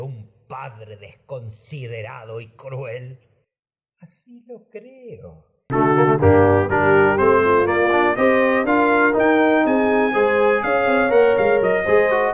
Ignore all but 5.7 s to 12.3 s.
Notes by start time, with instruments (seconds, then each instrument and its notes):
5.70 tuba D3, trombone A3, horn F#4, trumpet A4
5.95 trombone A#3
6.06 trombone A3
6.19 tuba G2, trombone A#3, horn D4, trumpet G4
6.67 tuba G3, trombone D4, horn G4, trumpet A#4
7.17 tuba A3, trombone C4, trumpet C5
7.44 horn F4
7.64 trombone A#3, tuba A#3, trumpet D5
7.92 trombone D4
8.16 tuba C4, trombone G4, horn C5, trumpet D#5
8.64 tuba D4, trombone F4, horn A#4, trumpet F5
9.13 trombone D#4, tuba D#4, trumpet G5
9.65 tuba C4, horn G#4, trumpet G#5
10.12 tuba G#3, trombone G#4, horn C5
10.62 tuba C#4, horn C#5, trumpet F5
10.86 tuba C4
11.09 tuba A#3, trombone A#4, trumpet F#5
11.36 tuba G#3, trumpet F5
11.60 tuba F#3, trumpet D#5
11.83 tuba G#3, trombone G#4, horn C5
12.10 trombone F#4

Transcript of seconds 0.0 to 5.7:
un padre desconsiderado y cruel. Así lo creo,